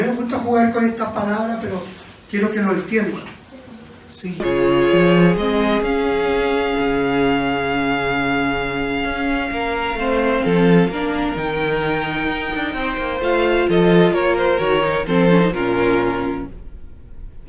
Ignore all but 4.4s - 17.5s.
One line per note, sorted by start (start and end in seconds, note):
4.40 4.89 C#3
4.40 5.34 F4
4.40 9.48 G#4
4.40 5.35 C#5
4.92 5.36 F3
5.36 5.81 G#3
5.36 5.83 C4
5.36 5.83 D#5
5.81 6.73 C#4
5.81 9.97 C#4
5.81 11.36 F5
6.78 9.04 C#3
9.04 9.50 C#4
9.51 9.94 A#3
9.51 9.98 A#4
9.94 10.40 A3
9.94 10.90 C4
9.94 10.44 C5
10.44 10.88 F3
10.44 10.90 A4
10.88 11.34 A#3
10.88 11.36 D4
10.88 12.74 A#4
11.36 12.28 D#3
11.36 13.21 D#4
11.36 13.21 G5
12.28 12.51 D#4
12.55 12.73 D4
12.73 12.97 C4
12.73 13.68 C5
12.97 13.20 A#3
13.20 13.66 A3
13.20 14.58 F4
13.20 13.69 F5
13.68 14.11 F3
13.68 14.13 A4
13.68 14.13 D#5
14.11 14.57 A#3
14.11 15.05 A#4
14.11 14.36 C#5
14.37 14.59 C5
14.58 15.05 D#3
14.58 14.80 F#4
14.58 15.05 C#5
14.80 15.04 D#4
15.06 15.51 F3
15.06 15.30 C4
15.06 15.52 A4
15.06 15.53 C5
15.30 15.40 C#4
15.40 15.51 D#4
15.51 16.43 A#2
15.51 16.48 C#4
15.51 16.46 F4
15.51 16.45 A#4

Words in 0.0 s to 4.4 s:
me gusta jugar con esta palabra, pero quiero que lo entiendan. Si